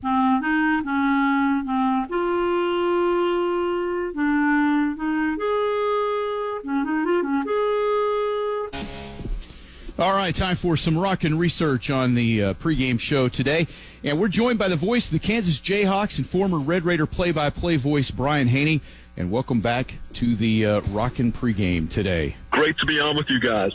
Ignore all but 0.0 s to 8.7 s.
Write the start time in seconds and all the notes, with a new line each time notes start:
0.02 C4
0.40 D#4
0.83 C#4
1.64 C4
2.09 F4
4.14 D4
4.96 D#4
5.37 G#4
6.63 C#4
6.84 D#4
7.04 F4
7.23 C#4
7.44 G#4